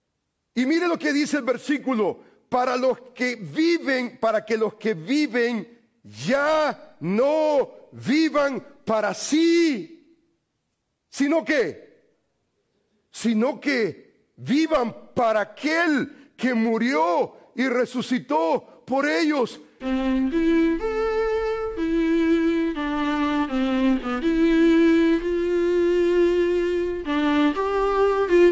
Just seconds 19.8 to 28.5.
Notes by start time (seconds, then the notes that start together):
19.81 C4
20.31 E4
20.79 A4
21.77 E4
22.75 D4
23.48 C4
24.02 B3
24.22 E4
25.20 F4
27.05 D4
27.55 G4
28.28 F4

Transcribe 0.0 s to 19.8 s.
Y mire lo que dice el versículo, para los que viven, para que los que viven ya no vivan para sí, sino que, sino que vivan para aquel que murió y resucitó por ellos.